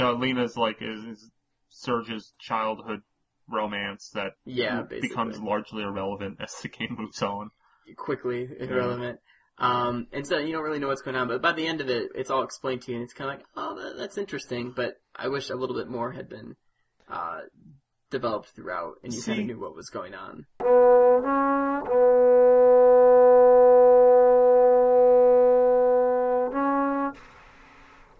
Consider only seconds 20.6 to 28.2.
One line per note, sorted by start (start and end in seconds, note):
20.60 21.22 B3
21.22 21.85 C#4
21.86 26.51 B3
26.51 27.14 C#4